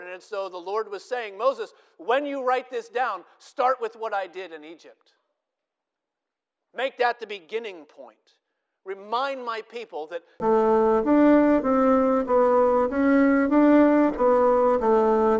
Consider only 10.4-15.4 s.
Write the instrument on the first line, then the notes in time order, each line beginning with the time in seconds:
bassoon
10.40 A3
11.04 D4
11.62 C4
12.26 B3
12.89 C#4
13.49 D4
14.16 B3
14.80 A3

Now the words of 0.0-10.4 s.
And it's though the Lord was saying, Moses, when you write this down, start with what I did in Egypt. Make that the beginning point. Remind my people that